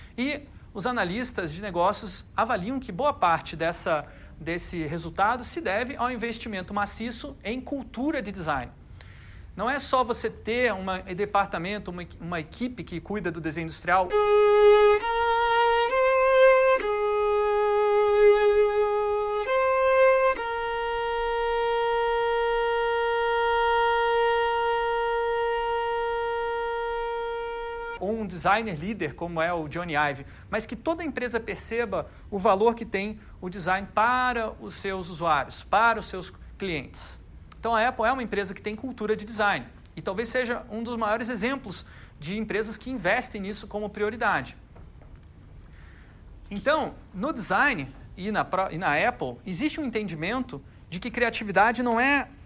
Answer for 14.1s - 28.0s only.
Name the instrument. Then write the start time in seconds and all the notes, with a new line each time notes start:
violin
14.10 G#4
15.00 A#4
15.89 C5
16.80 G#4
19.46 C5
20.36 A#4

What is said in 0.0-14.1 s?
e os analistas de negócios avaliam que boa parte dessa, desse resultado se deve ao investimento maciço em cultura de design. Não é só você ter um departamento, uma, uma, equipe que cuida do desenho industrial